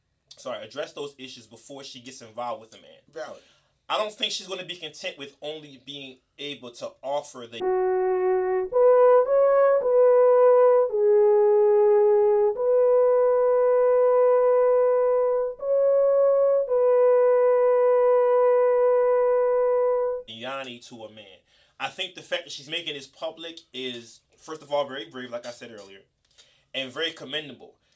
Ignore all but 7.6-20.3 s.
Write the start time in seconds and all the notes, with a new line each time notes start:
7.60 F#4
8.72 B4
9.25 C#5
9.81 B4
10.89 G#4
12.55 B4
15.59 C#5
16.67 B4